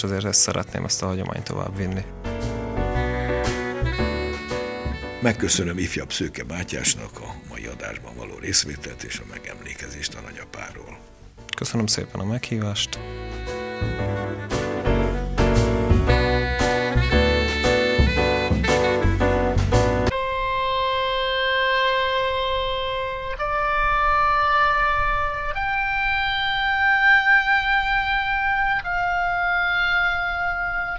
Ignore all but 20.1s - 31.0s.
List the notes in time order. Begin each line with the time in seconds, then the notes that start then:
20.10 C5
23.38 D5
25.54 G5
28.84 F5